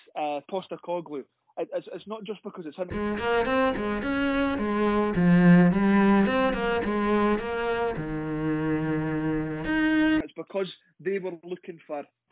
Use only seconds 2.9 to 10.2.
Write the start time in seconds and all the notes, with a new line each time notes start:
2.92 G#3
3.18 A#3
3.45 C4
3.76 G#3
4.02 C#4
4.57 G#3
5.15 F3
5.71 G3
6.26 C4
6.53 A#3
6.84 G#3
7.39 A#3
7.96 D#3
9.64 D#4